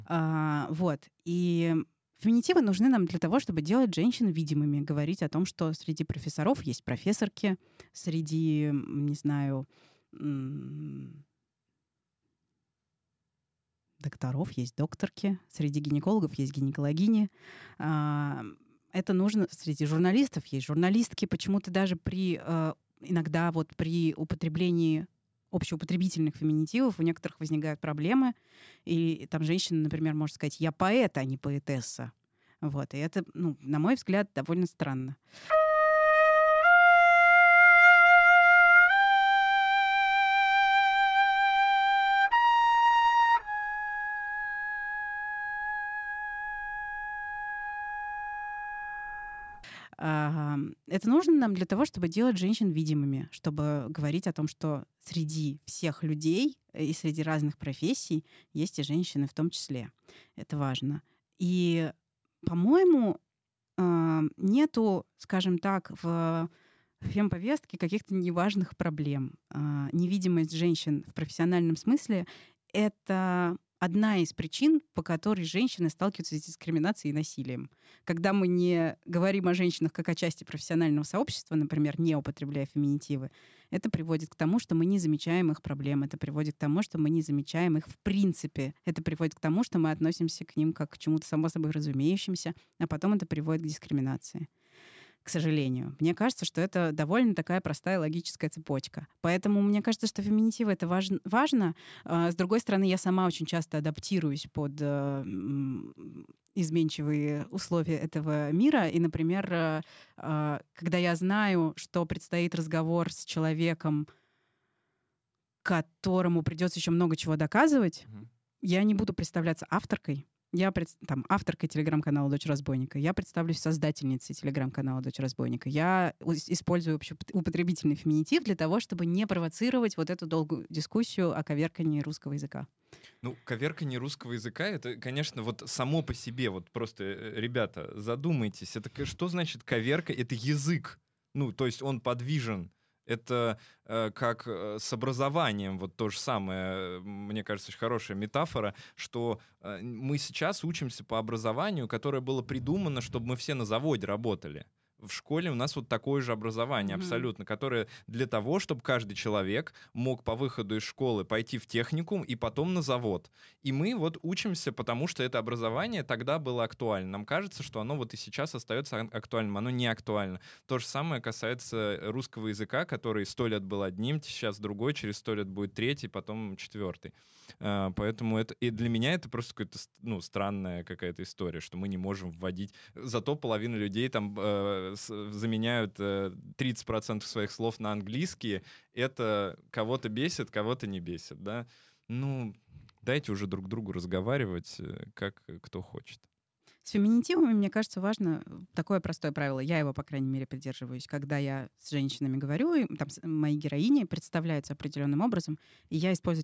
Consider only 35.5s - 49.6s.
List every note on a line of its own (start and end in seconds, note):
35.50 36.63 D#5
36.63 38.88 F5
38.88 42.28 G5
42.30 43.39 A#5
43.39 49.61 G#5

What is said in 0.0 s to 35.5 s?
А, вот. И феминитивы нужны нам для того, чтобы делать женщин видимыми, говорить о том, что среди профессоров есть профессорки, среди, не знаю, докторов, есть докторки, среди гинекологов есть гинекологини. А, это нужно среди журналистов есть журналистки. Почему-то даже при э, иногда вот при употреблении общеупотребительных феминитивов у некоторых возникают проблемы. И там женщина, например, может сказать, я поэт, а не поэтесса. Вот. И это, ну, на мой взгляд, довольно странно.